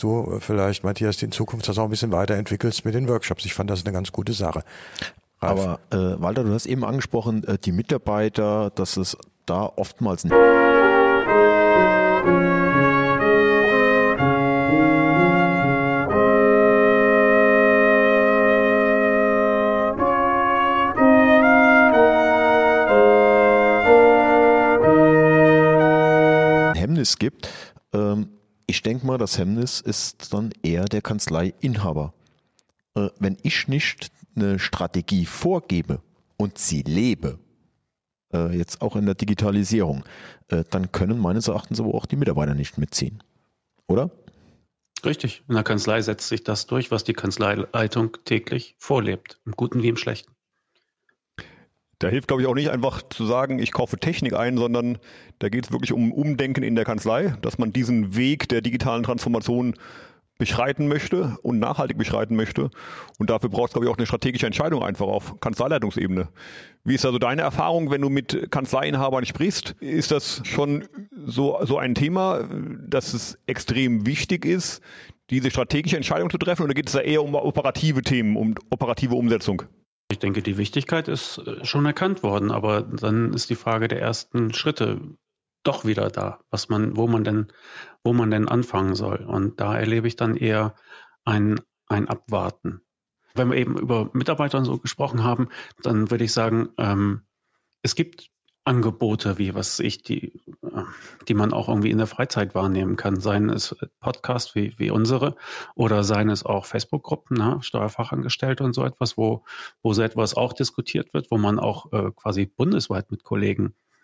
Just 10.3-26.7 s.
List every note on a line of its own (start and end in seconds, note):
10.30 11.27 A#3
10.30 11.25 C#4
10.30 10.77 F4
10.30 11.27 A#4
10.80 11.27 G4
11.26 11.75 G#3
11.26 12.22 D#4
11.26 21.91 G#4
11.26 12.24 C5
11.75 12.23 F#3
12.22 12.72 F3
12.22 13.67 C#4
12.22 13.19 C#5
12.72 13.20 C#3
13.19 14.16 G#3
13.19 14.16 D#5
13.68 14.16 C4
14.16 14.67 C#3
14.16 16.10 C#4
14.16 16.08 F5
14.68 15.15 D#3
15.15 15.61 F3
15.61 16.09 C#3
16.08 19.96 G#3
16.08 19.98 C4
16.08 19.96 D#5
19.97 20.94 C#4
19.97 20.95 F4
19.97 20.94 C#5
20.95 21.91 C4
20.95 23.82 D#4
20.95 21.42 D#5
21.42 21.90 F5
21.91 22.88 A#3
21.91 22.87 A#4
21.91 22.86 F#5
22.86 23.84 G#3
22.86 23.84 C5
22.86 24.80 F5
23.82 24.81 A#3
23.82 24.79 D4
23.82 26.74 A#4
24.81 26.74 D#3
24.81 26.74 D#4
24.81 25.78 D#5
25.79 26.74 F#5